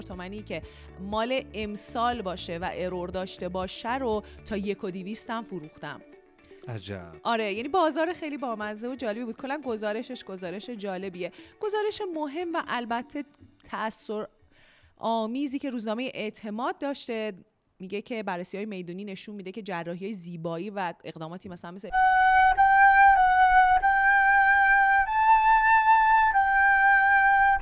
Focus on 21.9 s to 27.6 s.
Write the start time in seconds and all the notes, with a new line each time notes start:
21.90 F#5
22.56 G5
23.15 F#5
23.81 G5
25.06 A5
26.33 G5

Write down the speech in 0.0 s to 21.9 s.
تومنی که مال امسال باشه و ارور داشته باشه رو تا یک و دیویستم فروختم. عجب. آره یعنی بازار خیلی بامزه و جالبی بود. کلا گزارشش گزارش جالبیه. گزارش مهم و البته تاثیر آمیزی که روزنامه اعتماد داشته میگه که بررسی های می‌دونی نشون میده که جراحی های زیبایی و اقداماتی مثلا مثل